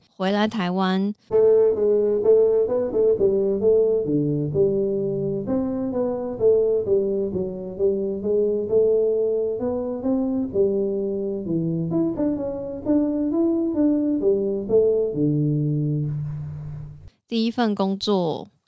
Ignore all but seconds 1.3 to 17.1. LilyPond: \new Staff \with { instrumentName = "tuba" } { \time 4/4 \tempo 4 = 130 a4 gis4 a4 b8 a8 | g4 a4 d4 g4~ | g4 c'4 b4 a4 | g4 fis4 g4 gis4 |
a2 b4 c'4 | g2 e4 e'8 d'8 | cis'4 d'4 e'4 d'4 | g4 a4 d2 | }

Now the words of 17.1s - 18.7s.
第一份工作